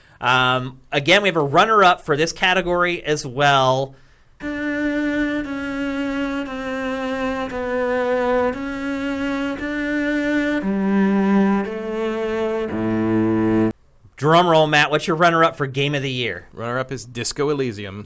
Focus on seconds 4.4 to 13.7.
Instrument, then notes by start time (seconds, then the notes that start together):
cello
4.41 D4
5.44 C#4
6.46 C4
7.50 B3
8.53 C#4
9.59 D4
10.62 G3
11.64 A3
12.71 A2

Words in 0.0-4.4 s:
Um, again, we have a runner up for this category as well.